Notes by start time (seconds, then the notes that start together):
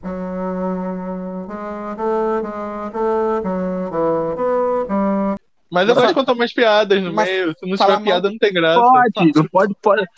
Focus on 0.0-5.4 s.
0.03 F#3
1.47 G#3
1.96 A3
2.41 G#3
2.92 A3
3.43 F#3
3.90 E3
4.35 B3
4.88 G3